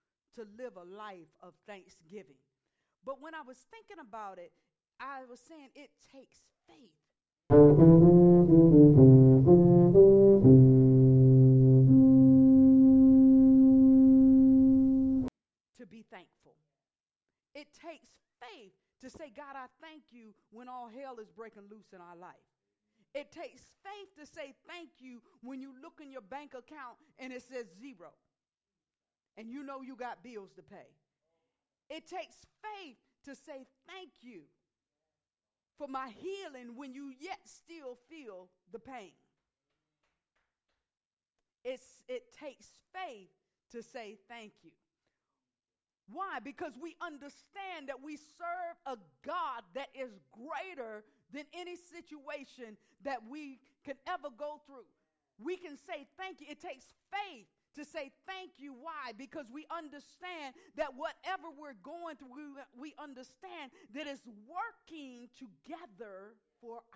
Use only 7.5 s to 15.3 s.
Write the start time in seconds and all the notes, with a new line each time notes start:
7.50 D3
7.78 E3
8.00 F3
8.47 E3
8.70 D3
8.96 C3
9.46 F3
9.93 G3
10.43 C3
11.87 C4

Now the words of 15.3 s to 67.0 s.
to be thankful. It takes faith to say, God, I thank you when all hell is breaking loose in our life. It takes faith to say thank you when you look in your bank account and it says zero and you know you got bills to pay. It takes faith to say thank you for my healing when you yet still feel the pain. It's, it takes faith to say thank you. Why? Because we understand that we serve a God that is greater than any situation that we can ever go through. We can say thank you. It takes faith to say thank you. Why? Because we understand that whatever we're going through, we, understand that it's working together for